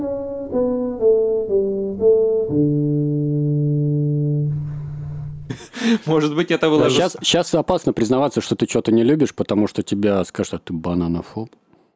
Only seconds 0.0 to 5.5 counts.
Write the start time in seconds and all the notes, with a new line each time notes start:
0.00 C#4
0.52 B3
0.99 A3
1.48 G3
1.99 A3
2.49 D3